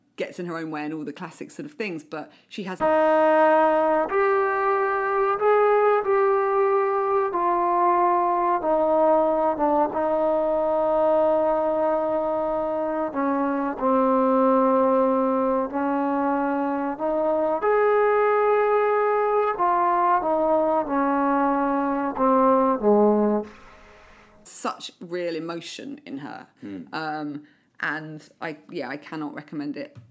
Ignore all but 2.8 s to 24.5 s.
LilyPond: \new Staff \with { instrumentName = "trombone" } { \time 4/4 \tempo 4 = 93 dis'2 g'2 | gis'4 g'2 f'4~ | f'4 dis'4. d'8 dis'4~ | dis'1 |
cis'4 c'2. | cis'2 dis'4 gis'4~ | gis'2 f'4 dis'4 | cis'2 c'4 gis4 | }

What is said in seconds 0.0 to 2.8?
gets in her own way and all the classic sort of things, but she has